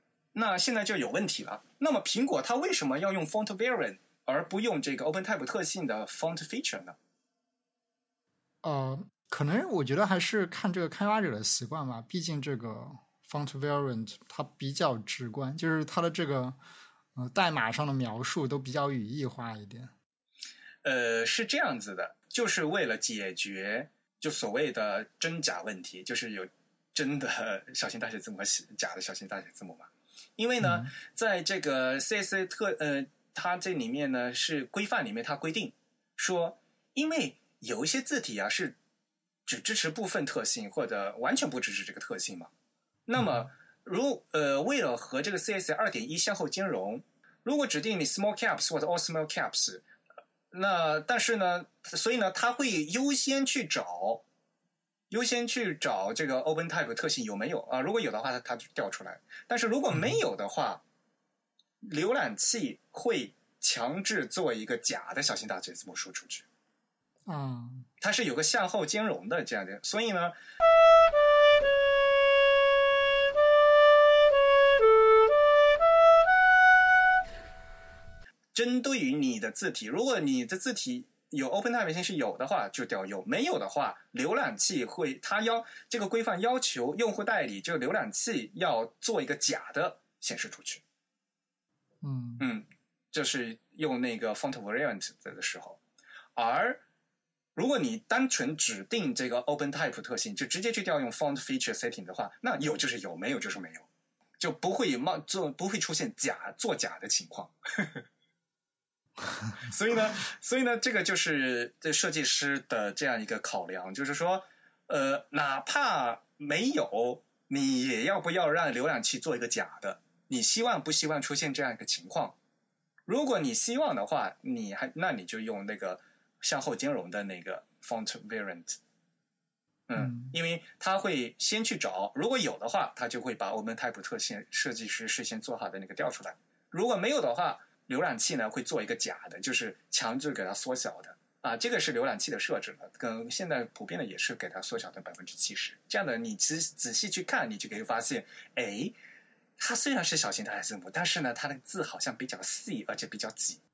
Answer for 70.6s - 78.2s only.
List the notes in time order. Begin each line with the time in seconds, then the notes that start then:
70.60 E5
71.12 D5
71.61 C#5
73.34 D5
74.30 C#5
74.79 A4
75.28 D5
75.79 E5
76.25 F#5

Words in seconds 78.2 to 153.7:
针对于你的字体，如果你的字体有 OpenType 性是有的话，就调用；没有的话，浏览器会它要这个规范要求用户代理，就浏览器要做一个假的显示出去。嗯嗯，就是用那个 font variant 的时候，而 如果你单纯指定这个 OpenType 特性，就直接去调用 font feature setting 的话，那有就是有，没有就是没有，就不会冒做不会出现假作假的情况。所以呢，所以呢，这个就是这设计师的这样一个考量，就是说，呃，哪怕没有，你也要不要让浏览器做一个假的？你希望不希望出现这样一个情况？如果你希望的话，你还那你就用那个 向后兼容的那个 font variant。嗯，因为它会先去找，如果有的话，它就会把 OpenType 特性设计师事先做好的那个调出来；如果没有的话，浏览器呢会做一个假的，就是强制给它缩小的啊。这个是浏览器的设置了，跟现在普遍的也是给它缩小的百分之七十。这样的你仔仔细去看，你就可以发现，哎。它虽然是小型大写字母，但是呢，它的字好像比较细，而且比较挤。